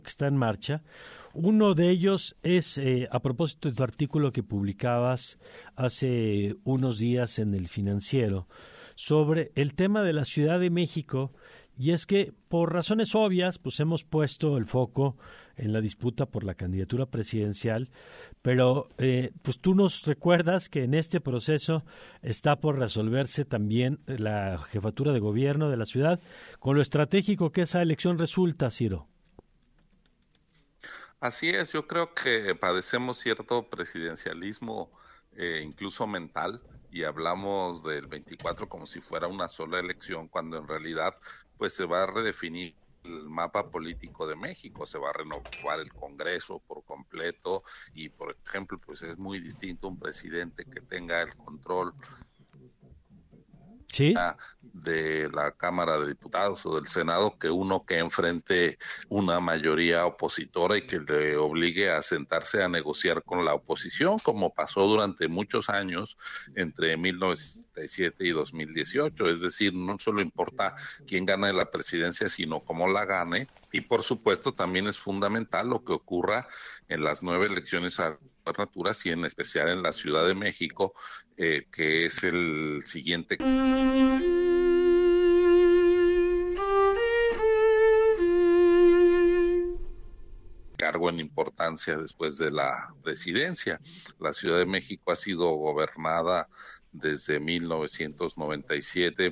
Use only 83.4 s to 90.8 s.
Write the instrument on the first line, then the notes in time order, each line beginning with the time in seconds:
viola
83.40 C4
84.19 F4
86.57 G4
86.96 A#4
87.38 A4
88.17 F4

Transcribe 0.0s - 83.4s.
que está en marcha. Uno de ellos es eh, a propósito de tu artículo que publicabas hace unos días en el Financiero sobre el tema de la Ciudad de México y es que por razones obvias pues hemos puesto el foco en la disputa por la candidatura presidencial, pero eh, pues tú nos recuerdas que en este proceso está por resolverse también la jefatura de gobierno de la ciudad, con lo estratégico que esa elección resulta, Ciro. Así es, yo creo que padecemos cierto presidencialismo, eh, incluso mental, y hablamos del 24 como si fuera una sola elección, cuando en realidad pues se va a redefinir el mapa político de México, se va a renovar el Congreso por completo y, por ejemplo, pues es muy distinto un presidente que tenga el control de la Cámara de Diputados o del Senado que uno que enfrente una mayoría opositora y que le obligue a sentarse a negociar con la oposición, como pasó durante muchos años entre 1997 y 2018. Es decir, no solo importa quién gane la presidencia, sino cómo la gane. Y por supuesto, también es fundamental lo que ocurra en las nueve elecciones y en especial en la Ciudad de México, eh, que es el siguiente